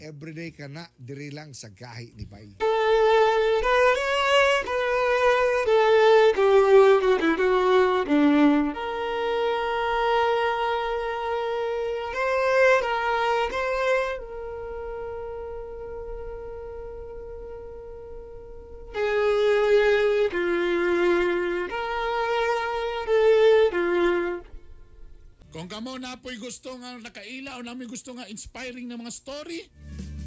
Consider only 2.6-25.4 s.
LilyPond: \new Staff \with { instrumentName = "violin" } { \time 4/4 \tempo 4 = 88 a'4. b'8 cis''4 b'4~ | b'8 a'4 g'4 fis'16 e'16 fis'4 | d'4 ais'2.~ | ais'2 c''4 ais'4 |
c''4 ais'2.~ | ais'1 | gis'2 f'2 | ais'2 a'4 f'4 | }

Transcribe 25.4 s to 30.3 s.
Kung kamo na po'y gusto nga nakaila o namin gusto nga inspiring na mga story,